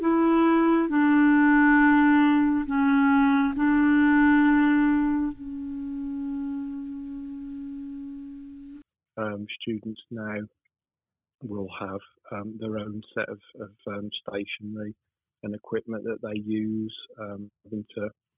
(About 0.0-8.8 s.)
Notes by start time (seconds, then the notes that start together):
0.00 E4
0.89 D4
2.66 C#4
3.55 D4
5.31 C#4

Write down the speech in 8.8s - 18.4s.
Um, students now will have um, their own set of, of um, stationery and equipment that they use, um, having to